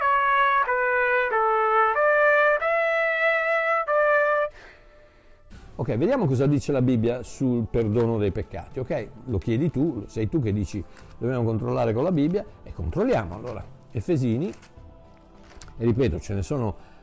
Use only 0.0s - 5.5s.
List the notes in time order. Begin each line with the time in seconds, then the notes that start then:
0.00 C#5
0.66 B4
1.31 A4
1.95 D5
2.60 E5
3.86 D5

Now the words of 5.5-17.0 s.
Ok, vediamo cosa dice la Bibbia sul perdono dei peccati. Ok, lo chiedi tu, sei tu che dici dobbiamo controllare con la Bibbia e controlliamo. Allora, Efesini, e ripeto, ce ne sono